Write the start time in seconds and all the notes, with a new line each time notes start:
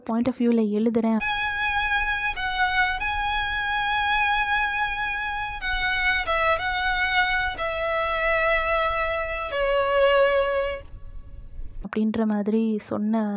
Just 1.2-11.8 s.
1.20 G#5
2.36 F#5
2.99 G#5
5.60 F#5
6.26 E5
6.58 F#5
7.57 E5
9.51 C#5